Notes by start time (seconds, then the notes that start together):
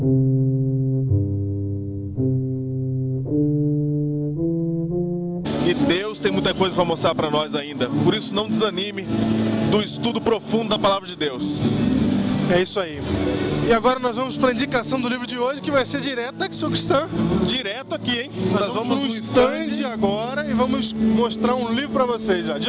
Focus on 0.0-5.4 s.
0.00 C3
1.08 G2
2.16 C3
3.27 D3
4.35 E3
4.89 F3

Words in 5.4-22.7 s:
e Deus tem muita coisa para mostrar para nós ainda. Por isso, não desanime do estudo profundo da palavra de Deus. É isso aí. E agora nós vamos para a indicação do livro de hoje, que vai ser direto da Expo Cristã. Direto aqui, hein? Nós, nós vamos no stand agora e vamos mostrar um livro para vocês já, de